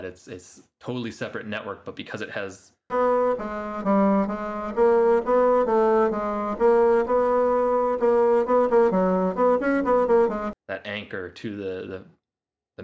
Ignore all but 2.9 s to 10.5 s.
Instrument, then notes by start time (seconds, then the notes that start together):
bassoon
2.90 B3
3.38 G#3
3.84 G3
4.27 G#3
4.75 A#3
5.25 B3
5.65 A3
6.10 G#3
6.58 A#3
7.06 B3
7.99 A#3
8.45 B3
8.69 A#3
8.90 F#3
9.35 B3
9.60 C#4
9.84 B3
10.07 A#3
10.28 G#3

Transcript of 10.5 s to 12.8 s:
that anchor to the the, the